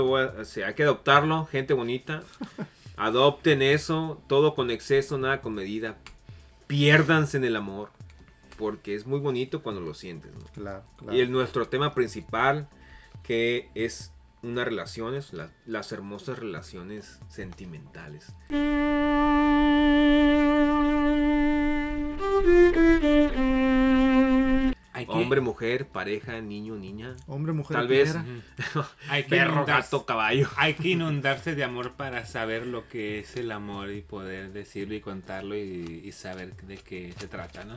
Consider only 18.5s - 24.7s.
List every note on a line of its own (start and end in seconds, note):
18.50 22.18 D4
22.18 22.44 G4
22.44 22.72 F4
22.75 23.01 E4
23.01 23.29 D4
23.35 24.73 C4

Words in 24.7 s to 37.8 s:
Hay que, Hombre, mujer, pareja, niño, niña. Hombre, mujer, Tal vez quimera. hay que perro, inundarse- gato, caballo. Hay que inundarse de amor para saber lo que es el amor y poder decirlo y contarlo y, y saber de qué se trata, ¿no?